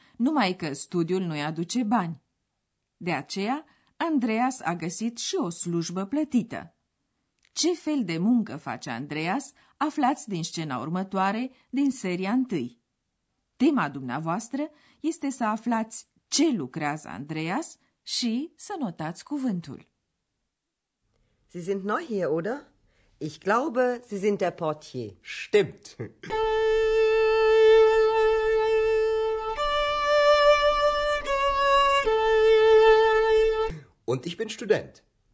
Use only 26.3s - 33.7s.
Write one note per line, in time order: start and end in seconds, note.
26.30 29.56 A4
29.56 31.21 D5
31.25 32.05 C#5
32.05 33.69 A4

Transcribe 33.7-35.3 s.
Und ich bin Student.